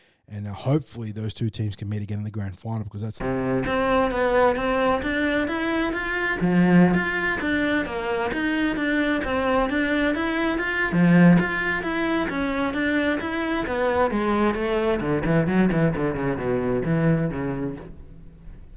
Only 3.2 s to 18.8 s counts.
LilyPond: \new Staff \with { instrumentName = "cello" } { \time 4/4 \tempo 4 = 132 c4 c'4 b4 c'4 | d'4 e'4 f'4 f4~ | f16 f'4 d'4 ais4 dis'8.~ | dis'16 d'4 c'4 d'4 e'8.~ |
e'16 f'8. f4 f'4 e'4 | cis'4 d'4 e'4 b4 | gis4 a4 d8 e8 fis8 e8 | d8 cis8 b,4 e4 cis4 | }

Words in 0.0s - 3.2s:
and uh, hopefully those two teams can meet again in the grand final because that's